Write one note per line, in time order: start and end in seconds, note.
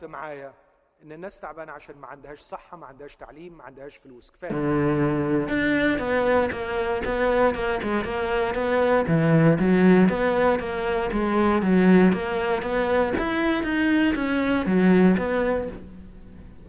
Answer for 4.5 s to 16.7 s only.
4.50 5.48 D3
5.48 5.98 D4
5.98 6.49 B3
6.51 7.02 A#3
7.05 7.54 B3
7.54 7.80 A#3
7.83 8.04 G#3
8.04 8.54 A#3
8.54 9.05 B3
9.07 9.58 E3
9.59 10.09 F#3
10.09 10.59 B3
10.59 11.10 A#3
11.12 11.62 G#3
11.62 12.12 F#3
12.12 12.62 A#3
12.62 13.13 B3
13.18 13.63 E4
13.63 14.14 D#4
14.15 14.65 C#4
14.65 15.16 F#3
15.17 15.68 B3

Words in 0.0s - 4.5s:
معايا إن الناس تعبانة عشان ما عندهاش صحة ما عندهاش تعليم ما عندهاش فلوس. كفاية